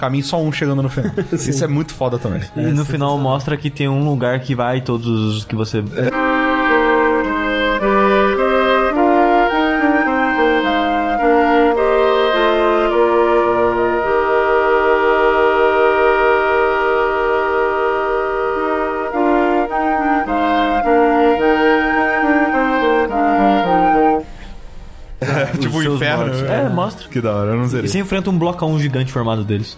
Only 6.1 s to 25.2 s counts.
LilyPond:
<<
  \new Staff \with { instrumentName = "flute" } { \time 4/4 \tempo 4 = 106 c''2. d''4 | dis''4 f''4 g''2 | f''2 dis''2 | d''4. dis''2~ dis''8~ |
dis''1~ | dis''2. f''4 | g''4 f''2 g''4~ | g''2 f''4 g''4 | }
  \new Staff \with { instrumentName = "oboe" } { \time 4/4 g'2 c''4 b'4 | c''4 ais'2 c''4~ | c''4 ais'4 c''2 | ais'1~ |
ais'1~ | ais'1~ | ais'4 c''4 ais'2~ | ais'4 c''4 ais'2 | }
  \new Staff \with { instrumentName = "clarinet" } { \time 4/4 dis'2. g'4~ | g'4 f'4 dis'2~ | dis'4 d'4 g'4 f'4~ | f'2 g'2~ |
g'1~ | g'2. f'4 | dis'8 d'8 dis'4 d'4 dis'4~ | dis'2 d'4 dis'4 | }
  \new Staff \with { instrumentName = "bassoon" } { \time 4/4 c'4 ais4 gis4 g4 | c'4 d'4 dis'8 d'8 c'8 ais8 | gis4 ais2 a4 | ais4 ais,4 dis2~ |
dis1~ | dis2 dis'4 d'4 | dis'4 gis4 ais4 dis4 | dis'8 d'8 c'8 ais8 gis8 g8 f8 dis8 | }
>>